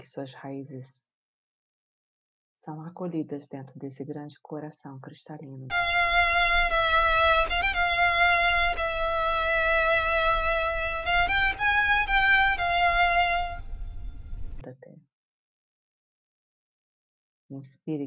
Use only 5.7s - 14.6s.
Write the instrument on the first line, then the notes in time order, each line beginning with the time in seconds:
violin
5.70 F5
6.70 E5
7.49 F5
7.62 G5
7.73 F5
8.76 E5
11.05 F5
11.28 G5
11.58 G#5
12.07 G5
12.57 F5